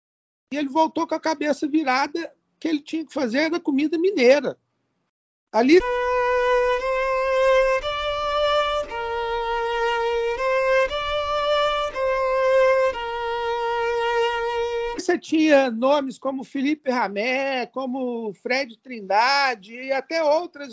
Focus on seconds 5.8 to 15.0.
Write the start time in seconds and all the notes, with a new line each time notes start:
5.80 B4
6.79 C5
7.82 D5
8.89 A#4
10.37 C5
10.89 D5
11.94 C5
12.92 A#4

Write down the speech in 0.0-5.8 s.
E ele voltou com a cabeça virada que ele tinha que fazer da comida mineira. Ali